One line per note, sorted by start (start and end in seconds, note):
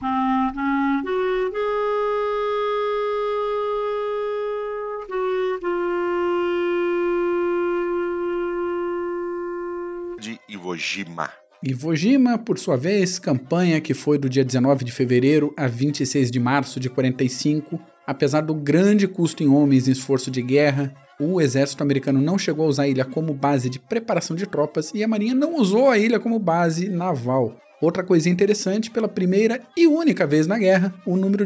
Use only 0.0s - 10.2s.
0.01 0.52 C4
0.53 1.03 C#4
1.03 1.51 F#4
1.51 5.07 G#4
5.08 5.59 F#4
5.61 10.18 F4